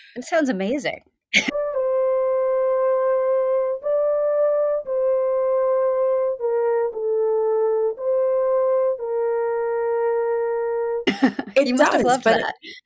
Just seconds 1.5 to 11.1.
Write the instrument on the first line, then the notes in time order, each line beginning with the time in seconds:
horn
1.50 D5
1.74 C5
3.82 D5
4.85 C5
6.39 A#4
6.93 A4
7.97 C5
8.99 A#4